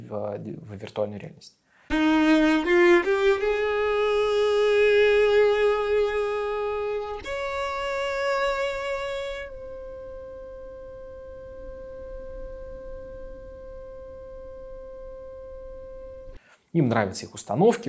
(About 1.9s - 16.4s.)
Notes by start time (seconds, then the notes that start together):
1.90 D#4
2.65 F4
3.04 G4
3.40 G#4
7.24 C#5
9.48 C5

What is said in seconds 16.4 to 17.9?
Им нравятся их установки.